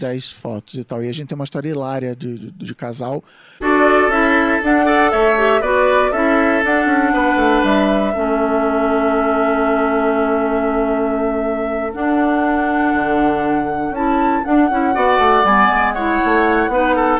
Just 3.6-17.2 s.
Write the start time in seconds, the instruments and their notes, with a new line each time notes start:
3.60 bassoon D4, clarinet F#4, oboe A4, flute D5
4.07 bassoon C#4, clarinet E4, flute E5
4.63 bassoon D4, clarinet D4, flute F#5
4.85 clarinet A4, oboe D5
5.11 bassoon A3, oboe C#5, flute E5
5.37 clarinet G4
5.61 bassoon B3, clarinet F#4, oboe B4, flute D5
6.11 bassoon C#4, clarinet E4, oboe A4, flute E5
6.63 clarinet D4, bassoon D4, flute F#5
6.85 bassoon C#4
7.13 bassoon B3, oboe B4
7.35 bassoon A3
7.63 bassoon G3, flute E5
8.13 bassoon A3, clarinet C#4, oboe A4
11.92 clarinet D4, bassoon D4, flute F#5
12.94 bassoon D3
13.90 bassoon C#4, clarinet E4, flute A5
14.43 clarinet D4, bassoon D4, flute F#5
14.70 bassoon C#4, clarinet E4
14.93 bassoon B3, clarinet F#4, oboe D5
15.18 bassoon A3
15.44 bassoon G3, clarinet B3, flute G#5
15.69 bassoon G#3
15.93 clarinet E4, oboe C#5, flute F#5
16.24 bassoon A3
16.68 bassoon B3, clarinet D#4, oboe B4
16.95 oboe A4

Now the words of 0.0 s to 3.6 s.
10 fotos e tal. E a gente tem uma história hilária de, de, de casal.